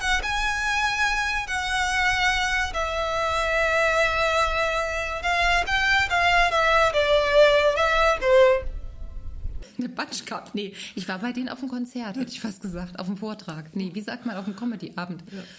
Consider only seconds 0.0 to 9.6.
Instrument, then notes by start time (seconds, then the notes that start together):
violin
0.00 F#5
0.22 G#5
1.47 F#5
2.73 E5
5.22 F5
5.66 G5
6.09 F5
6.51 E5
6.92 D5
7.75 E5
8.21 C5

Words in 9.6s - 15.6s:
in der Batsch Cup. Nee, ich war bei denen auf dem Konzert, hätte ich fast gesagt, auf dem Vortrag. Nee, wie sagt man, auf dem Comedy-Abend.